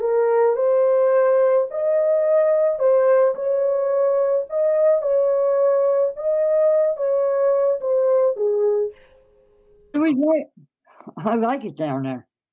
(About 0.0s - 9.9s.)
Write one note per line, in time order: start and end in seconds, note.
0.00 0.56 A#4
0.56 1.67 C5
1.70 2.79 D#5
2.79 3.34 C5
3.35 4.46 C#5
4.49 5.02 D#5
5.02 6.13 C#5
6.16 6.96 D#5
6.96 7.80 C#5
7.80 8.36 C5
8.36 8.91 G#4